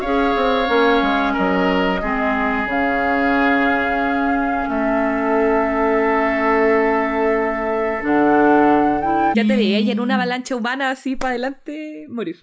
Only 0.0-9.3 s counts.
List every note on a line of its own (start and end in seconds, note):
0.00 0.34 C#4
0.00 0.65 G#4
0.00 1.33 C#5
0.00 1.33 F5
0.36 0.68 C4
0.65 1.01 A#3
0.65 1.99 C#4
1.01 1.35 G#3
1.33 2.02 F#3
1.33 1.99 A#4
1.33 2.68 D#5
2.02 2.65 G#3
2.02 2.67 C4
2.02 4.68 G#4
2.65 4.65 C#3
2.65 8.00 C#4
2.65 4.69 F5
4.68 8.01 A3
4.68 9.34 A4
4.68 8.02 E5
8.00 9.34 D3
8.00 9.00 D4
8.00 9.01 F#5
9.01 9.34 E4
9.01 9.34 G5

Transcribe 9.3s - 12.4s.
Ya te veía y en una avalancha humana así para adelante morir.